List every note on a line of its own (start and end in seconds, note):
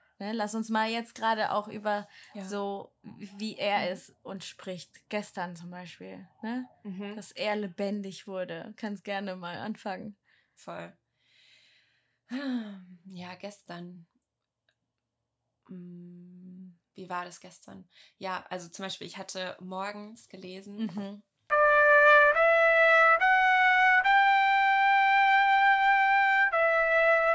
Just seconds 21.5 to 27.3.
21.50 22.33 D5
22.34 23.18 E5
23.19 24.03 F#5
24.04 26.52 G5
26.52 27.34 E5